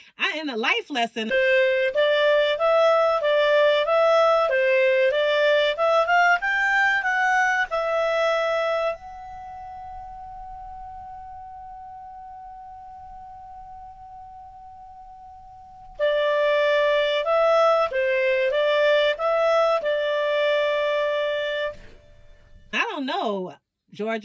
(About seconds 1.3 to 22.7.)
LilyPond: \new Staff \with { instrumentName = "clarinet" } { \time 4/4 \tempo 4 = 94 c''4 d''4 e''4 d''4 | e''4 c''4 d''4 e''8 f''8 | g''4 fis''4 e''2 | fis''1~ |
fis''1~ | fis''2. d''4~ | d''4 e''4 c''4 d''4 | e''4 d''2. | }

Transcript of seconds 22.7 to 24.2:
I don't know, George.